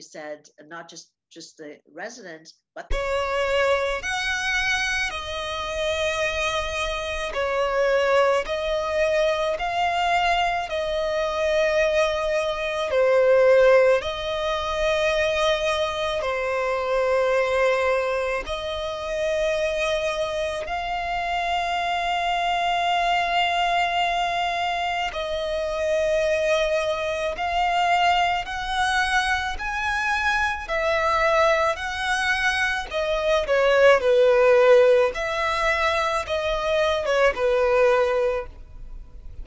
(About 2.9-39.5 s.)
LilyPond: \new Staff \with { instrumentName = "violin" } { \time 4/4 \tempo 4 = 54 cis''4 fis''4 dis''2 | cis''4 dis''4 f''4 dis''4~ | dis''4 c''4 dis''2 | c''2 dis''2 |
f''1 | dis''2 f''4 fis''4 | gis''4 e''4 fis''4 dis''8 cis''8 | b'4 e''4 dis''8. cis''16 b'4 | }